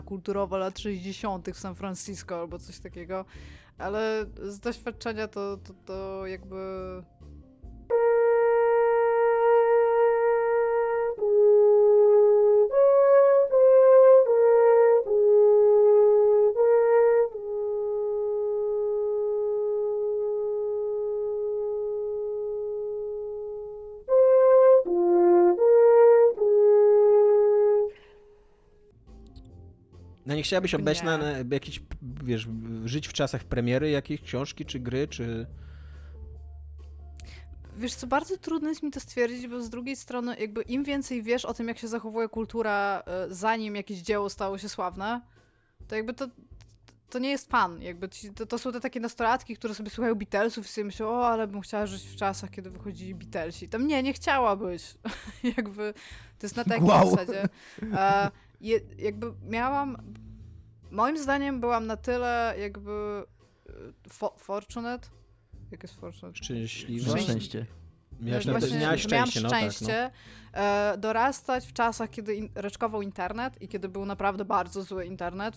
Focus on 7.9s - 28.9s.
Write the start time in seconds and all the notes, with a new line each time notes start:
7.90 A#4
11.17 G#4
12.70 C#5
13.50 C5
14.26 A#4
15.06 G#4
16.55 A#4
17.31 G#4
24.08 C5
24.85 F4
25.57 A#4
26.37 G#4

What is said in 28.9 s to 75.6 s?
No nie chciałabyś obejść na, na jakieś, wiesz, żyć w czasach premiery jakiejś książki czy gry, czy... Wiesz co, bardzo trudno jest mi to stwierdzić, bo z drugiej strony jakby im więcej wiesz o tym, jak się zachowuje kultura, e, zanim jakieś dzieło stało się sławne, to jakby to, to nie jest fan. Jakby to, to są te takie nastolatki, które sobie słuchają Beatlesów i sobie myślą, o, ale bym chciała żyć w czasach, kiedy wychodzili Beatlesi. Tam nie, nie chciałabyś. jakby to jest na takiej Wow. zasadzie. E, jakby miałam... Moim zdaniem byłam na tyle jakby e, fo, fortunate. Jak jest fortunate? Szczęśliwa? Na Szczęście. szczęście. Miałaś, Właśnie, naprawdę, miałaś że miałam szczęście, no tak, no. szczęście e, dorastać w czasach, kiedy in, raczkował internet i kiedy był naprawdę bardzo zły internet,